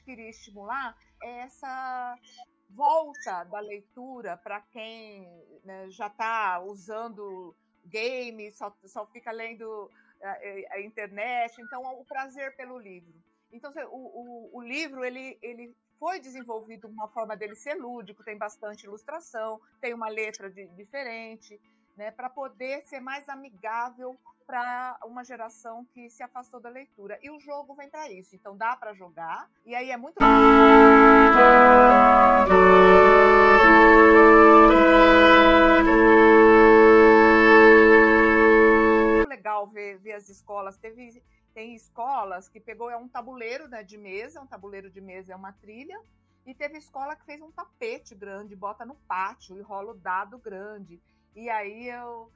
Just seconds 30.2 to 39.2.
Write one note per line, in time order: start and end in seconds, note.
30.20 31.30 A3
30.20 31.32 C#4
30.20 32.46 E4
30.20 31.33 A4
31.32 32.45 G#3
31.32 32.45 B3
31.32 31.89 B4
31.89 32.45 C#5
32.45 33.01 F#3
32.45 33.59 F#4
32.45 34.68 A4
32.45 33.57 D5
33.01 33.58 G#3
33.57 34.73 A3
33.57 39.24 E4
33.57 34.14 C#5
34.14 34.70 D5
34.68 35.86 G#3
34.68 35.82 B4
34.68 35.83 E5
35.86 39.24 A3
35.86 39.24 A4
35.86 39.24 C#5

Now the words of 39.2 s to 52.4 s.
legal ver, ver as escolas. Teve, tem escolas que pegou é um tabuleiro né, de mesa, um tabuleiro de mesa é uma trilha, e teve escola que fez um tapete grande, bota no pátio e rola o dado grande. E aí eu,